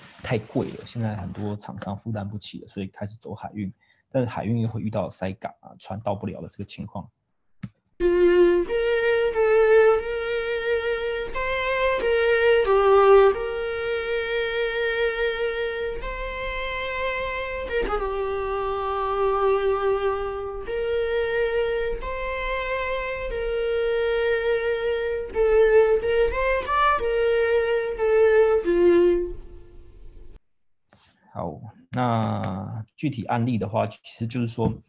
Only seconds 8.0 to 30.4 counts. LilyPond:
\new Staff \with { instrumentName = "viola" } { \time 4/4 \tempo 4 = 90 f'4 ais'4 a'4 ais'4~ | ais'4 c''4 ais'4 g'4 | ais'1 | c''2~ c''8 ais'16 gis'16 g'4~ |
g'2. ais'4~ | ais'4 c''2 ais'4~ | ais'2 a'4 ais'8 c''8 | d''8 ais'4. a'4 f'4 | }